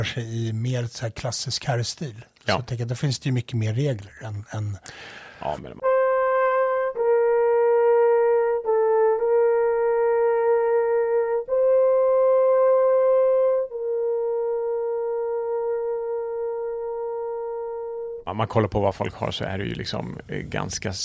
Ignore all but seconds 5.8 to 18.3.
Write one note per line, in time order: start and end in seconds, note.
5.82 6.95 C5
6.95 8.65 A#4
8.65 9.19 A4
9.19 11.45 A#4
11.48 13.70 C5
13.70 18.23 A#4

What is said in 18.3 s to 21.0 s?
om man kollar på vad folk har så är det ju liksom eh, ganska,